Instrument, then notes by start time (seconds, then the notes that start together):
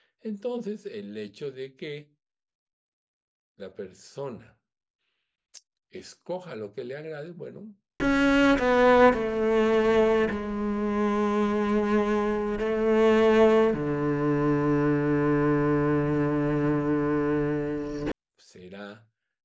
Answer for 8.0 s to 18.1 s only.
cello
8.00 C#4
8.58 B3
9.13 A3
10.30 G#3
12.58 A3
13.73 D3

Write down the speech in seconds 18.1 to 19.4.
será